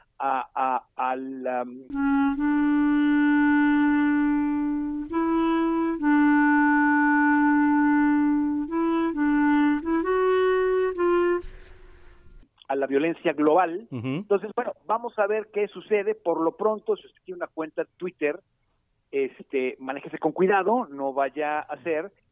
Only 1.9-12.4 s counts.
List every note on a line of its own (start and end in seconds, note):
1.90 2.35 C#4
2.35 5.06 D4
5.10 5.98 E4
5.98 8.68 D4
8.68 9.13 E4
9.13 9.80 D4
9.82 10.03 E4
10.03 10.93 F#4
10.95 11.40 F4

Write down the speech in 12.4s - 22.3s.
a la violencia global. Entonces, bueno, vamos a ver qué sucede. Por lo pronto, si usted tiene una cuenta en Twitter, este, manéjese con cuidado, no vaya a hacer